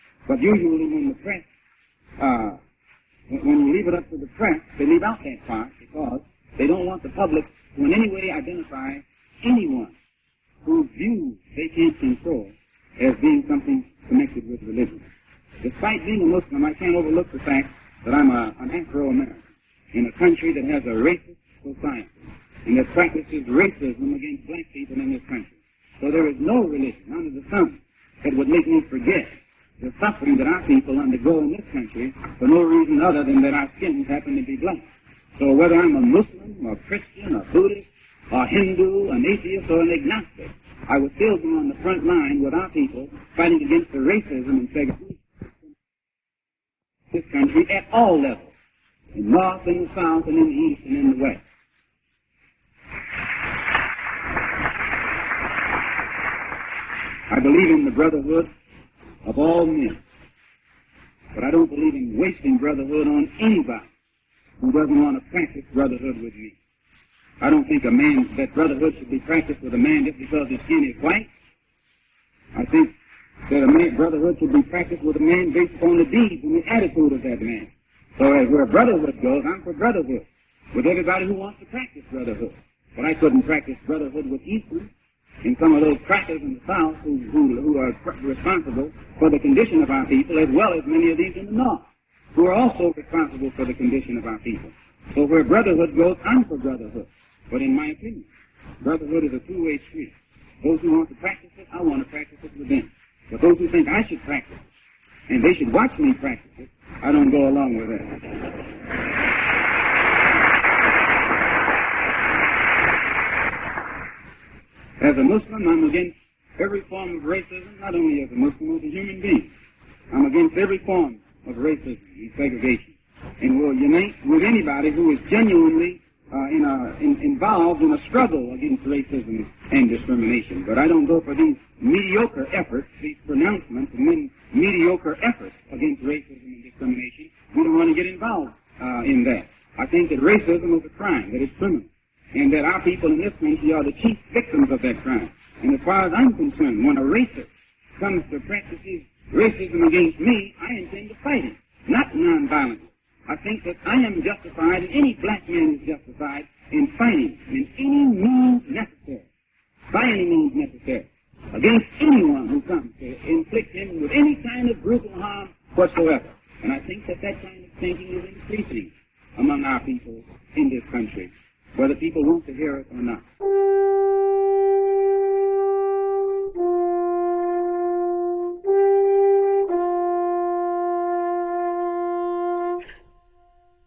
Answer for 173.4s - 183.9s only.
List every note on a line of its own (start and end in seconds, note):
173.40 176.54 G4
176.54 178.63 F4
178.63 179.68 G4
179.68 182.84 F4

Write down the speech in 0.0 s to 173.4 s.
But usually when the press uh, when you leave it up to the press, they leave out that part because they don't want the public to in any way identify anyone whose views they can't control as being something connected with religion. Despite being a Muslim, I can't overlook the fact that I'm a, an Afro-American in a country that has a racist society and that practices racism against black people in this country. So there is no religion under the sun that would make me forget the suffering that our people undergo in this country for no reason other than that our skins happen to be black. So whether I'm a Muslim, or Christian, or Buddhist, or Hindu, an atheist, or an agnostic, I would still be on the front line with our people fighting against the racism and segregation this country at all levels, in the north, in the south, and in the east, and in the west. I believe in the brotherhood of all men. But I don't believe in wasting brotherhood on anybody who doesn't want to practice brotherhood with me. I don't think a man, that brotherhood should be practiced with a man just because his skin is white. I think that a man, brotherhood should be practiced with a man based upon the deeds and the attitude of that man. So as where brotherhood goes, I'm for brotherhood with everybody who wants to practice brotherhood. But I couldn't practice brotherhood with Eastland and some of those crackers in the South who, who, who are responsible for the condition of our people, as well as many of these in the North, who are also responsible for the condition of our people. So where brotherhood goes, I'm for brotherhood. But in my opinion, brotherhood is a two-way street. Those who want to practice it, I want to practice it with them. But those who think I should practice it, and they should watch me practice it, I don't go along with that. As a Muslim, I'm against every form of racism, not only as a Muslim, but as a human being. I'm against every form of racism and segregation, and will unite with anybody who is genuinely uh, in a, in, involved in a struggle against racism and discrimination. But I don't go for these mediocre efforts, these pronouncements, and then mediocre efforts against racism and discrimination. We don't want to get involved uh, in that. I think that racism is a crime, that it's criminal, and that our people in this country are the chief victims of that crime. And as far as I'm concerned, when a racist comes to practices racism against me, I intend to fight him, not nonviolently. I think that I am justified, and any black man is justified in fighting in any means necessary, by any means necessary, against anyone who comes to inflict him with any kind of brutal harm whatsoever. And I think that that kind of thinking is increasing among our people in this country, whether people want to hear it or not.